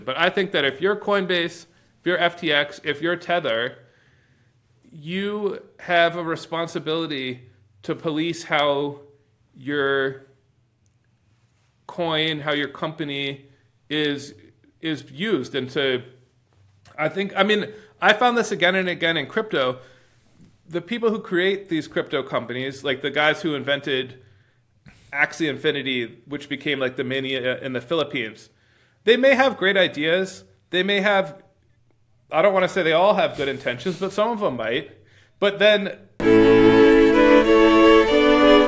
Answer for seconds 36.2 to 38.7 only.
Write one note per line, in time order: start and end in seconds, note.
36.20 36.82 A2
36.20 37.14 C#4
36.20 37.45 E4
36.20 37.12 A4
36.86 38.09 A3
37.12 37.44 D4
37.12 37.43 B4
37.44 38.06 E4
37.44 38.39 A4
37.44 38.06 C#5
38.07 38.67 B3
38.07 38.67 D4
38.07 38.67 D5
38.40 38.67 G#4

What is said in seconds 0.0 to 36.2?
but I think that if you're Coinbase, if you're FTX, if you're Tether, you have a responsibility to police how your coin, how your company is is used, and to, I think, I mean, I found this again and again in crypto. The people who create these crypto companies, like the guys who invented Axie Infinity, which became like the mania in the Philippines, they may have great ideas. They may have, I don't want to say they all have good intentions, but some of them might. But then